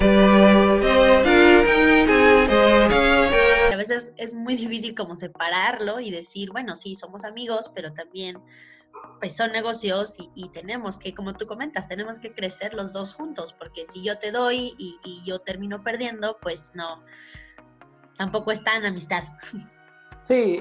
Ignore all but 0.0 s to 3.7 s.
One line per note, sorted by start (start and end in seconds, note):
0.00 0.82 G3
0.00 1.23 G4
0.00 0.83 B4
0.00 0.81 D5
0.81 1.23 C4
0.81 1.26 C5
0.81 1.22 D#5
1.23 1.64 D4
1.23 1.64 F4
1.23 2.06 A#4
1.23 1.65 F5
1.64 2.46 D#4
1.64 2.07 D#4
1.64 2.07 G5
2.06 2.49 C4
2.06 2.47 G#4
2.06 2.47 G#5
2.47 2.90 G#3
2.47 3.30 G#4
2.47 2.89 C5
2.47 2.89 D#5
2.89 3.32 C#4
2.89 3.71 C#5
2.89 3.31 F5
3.31 3.71 A#3
3.31 3.71 A#4
3.31 3.71 G5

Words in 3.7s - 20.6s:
a veces es muy difícil como separarlo y decir, bueno, sí, somos amigos, pero también pues son negocios y, tenemos que, como tú comentas, tenemos que crecer los dos juntos, porque si yo te doy y, yo termino perdiendo, pues no tampoco está en amistad. Sí,